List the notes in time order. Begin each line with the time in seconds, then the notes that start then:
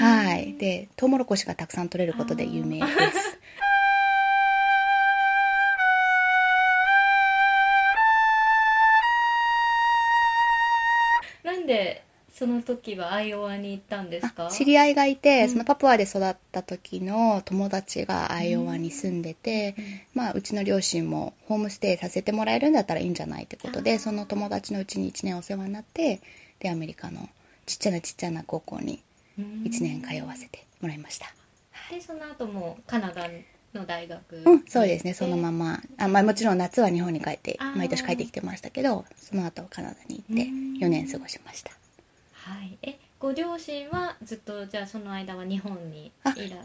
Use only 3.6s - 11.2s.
3.60 G5
5.77 F#5
6.86 G5
7.95 A5
9.01 A#5